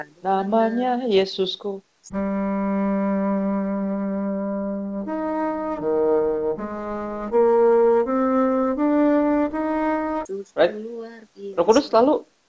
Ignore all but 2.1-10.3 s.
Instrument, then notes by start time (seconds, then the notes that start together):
bassoon
2.12 G3
5.05 D#4
5.80 D#3
6.57 G#3
7.31 A#3
8.04 C4
8.76 D4
9.51 D#4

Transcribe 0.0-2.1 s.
namanya Yesusku.